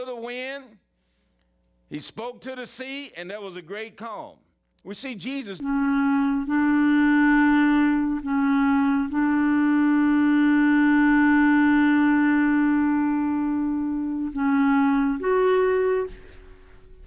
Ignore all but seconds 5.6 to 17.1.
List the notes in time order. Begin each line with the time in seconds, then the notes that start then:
5.60 C#4
6.46 D4
8.22 C#4
9.09 D4
14.32 C#4
15.19 F#4